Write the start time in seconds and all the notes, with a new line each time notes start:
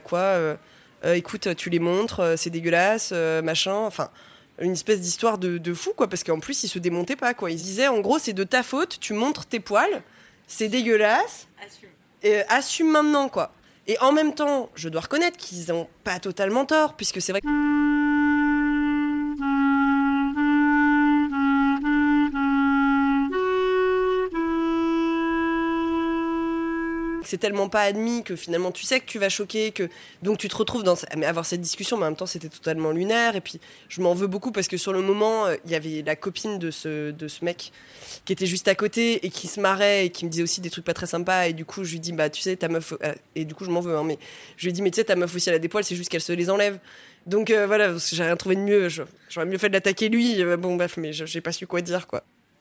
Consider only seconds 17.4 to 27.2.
17.43 D4
19.38 C#4
20.34 D4
21.29 C#4
21.81 D4
22.31 C#4
23.29 F#4
24.31 E4